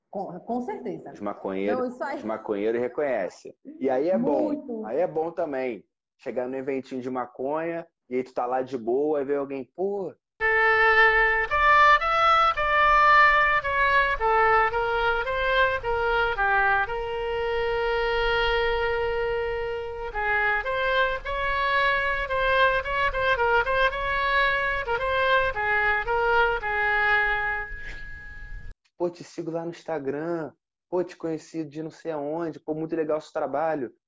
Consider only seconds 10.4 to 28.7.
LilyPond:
\new Staff \with { instrumentName = "oboe" } { \time 4/4 \tempo 4 = 111 a'2 d''4 e''4 | d''2 cis''4 a'4 | ais'4 c''4 ais'4 g'4 | ais'1~ |
ais'2 gis'4 c''4 | cis''2 c''4 cis''8 c''8 | ais'8 c''8 cis''4.~ cis''16 ais'16 c''4 | gis'4 ais'4 gis'2 | }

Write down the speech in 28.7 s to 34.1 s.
pô, te sigo lá no Instagram, pô, te conheci de não sei aonde, pô, muito legal o seu trabalho.